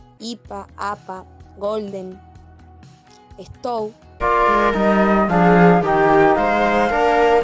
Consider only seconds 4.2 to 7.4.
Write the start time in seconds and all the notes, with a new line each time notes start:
4.20 A#3 F4 A#4 D5
4.46 G#3
4.74 G3 D#4 D#5
5.27 F3 D4 G#4 F5
5.81 D#3 D#4 G4 G5
6.35 G#3 C5 F5
6.90 A#3 D4 A#4